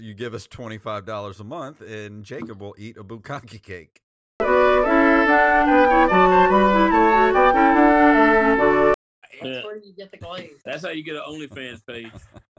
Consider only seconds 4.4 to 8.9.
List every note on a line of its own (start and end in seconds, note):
4.40 4.85 B3
4.40 4.84 F#4
4.40 4.81 B4
4.40 4.85 D5
4.82 5.25 C#4
4.82 5.27 E4
4.82 5.65 A4
4.82 5.26 E5
5.25 5.66 D4
5.25 5.88 D4
5.25 5.66 F#5
5.66 6.10 B3
5.66 5.87 B4
5.66 6.07 G5
5.88 6.09 E4
5.88 6.07 C#5
6.07 6.49 F#3
6.07 6.71 F#4
6.07 6.28 D5
6.07 6.51 A5
6.31 6.48 C5
6.48 6.90 G3
6.48 6.90 B4
6.48 6.90 B5
6.71 7.12 E4
6.90 7.32 A3
6.90 7.33 C#5
6.90 7.32 A5
7.12 7.52 F#4
7.33 7.53 B3
7.33 7.53 D5
7.33 7.74 G5
7.52 7.73 C#4
7.52 7.93 E4
7.52 8.94 A4
7.73 8.15 D4
7.73 8.13 F#5
7.95 8.36 D4
8.13 8.56 A3
8.13 8.54 E5
8.38 8.57 C#4
8.57 8.94 D3
8.57 8.94 F#4
8.57 8.94 D5